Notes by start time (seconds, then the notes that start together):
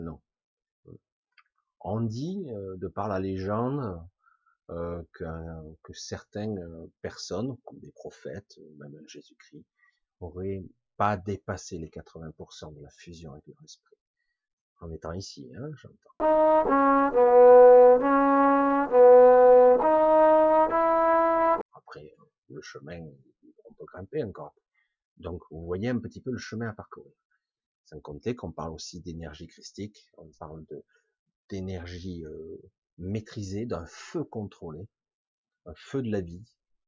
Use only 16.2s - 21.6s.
16.20 D#4
16.67 C#4
17.12 B3
18.00 C#4
18.89 B3
19.82 D#4
20.69 E4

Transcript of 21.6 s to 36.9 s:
Après, le chemin, on peut grimper encore. Donc, vous voyez un petit peu le chemin à parcourir. Sans compter qu'on parle aussi d'énergie christique, on parle de d'énergie euh, maîtrisée, d'un feu contrôlé, un feu de la vie,